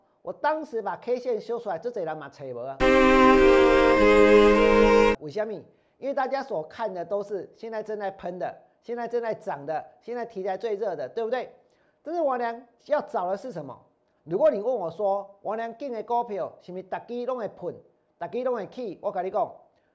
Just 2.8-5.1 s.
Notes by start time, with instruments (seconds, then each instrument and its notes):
2.80 cello C4, viola D#4, violin G4 C5
3.38 cello A#3
3.98 cello G#3, violin G#4
4.55 violin A#4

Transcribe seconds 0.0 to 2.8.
我当时把 K 线修出来，这贼人马扯不啊？